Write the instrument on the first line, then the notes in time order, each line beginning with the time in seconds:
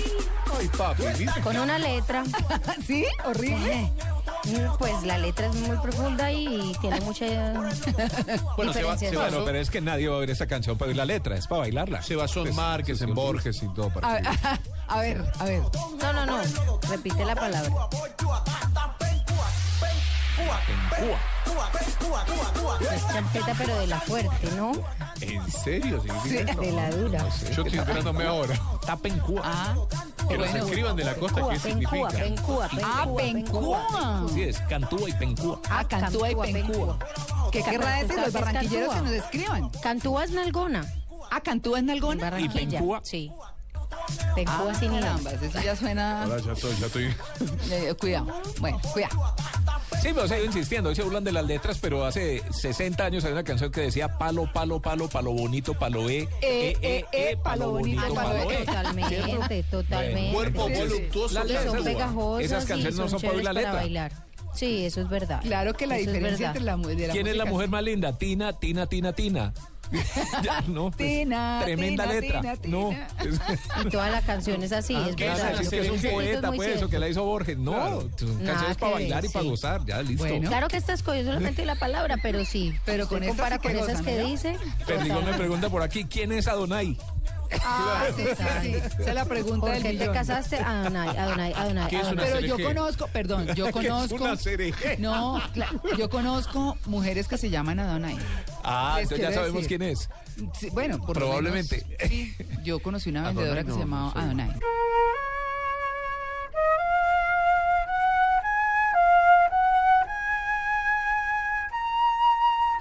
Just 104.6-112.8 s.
flute
104.62 A#4
105.13 C#5
106.53 D#5
106.77 F5
107.86 F#5
108.42 G#5
108.93 F5
109.49 F#5
110.06 G#5
111.70 A#5